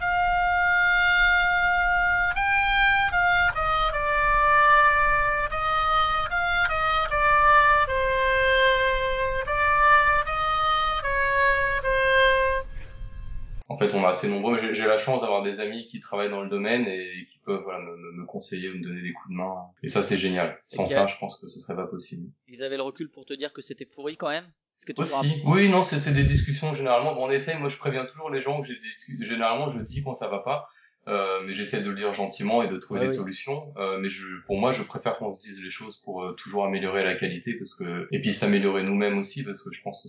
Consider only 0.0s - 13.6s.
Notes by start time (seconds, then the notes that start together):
0.00 F5
2.35 G5
3.11 F5
3.55 D#5
3.92 D5
5.50 D#5
6.29 F5
6.69 D#5
7.10 D5
7.87 C5
9.46 D5
10.25 D#5
11.02 C#5
11.83 C5